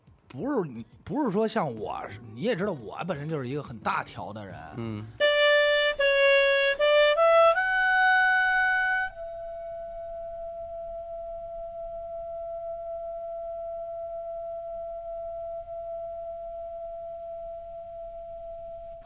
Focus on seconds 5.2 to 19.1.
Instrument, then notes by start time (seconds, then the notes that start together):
clarinet
5.20 D5
5.98 C#5
6.78 D5
7.16 E5
7.54 F#5
9.10 E5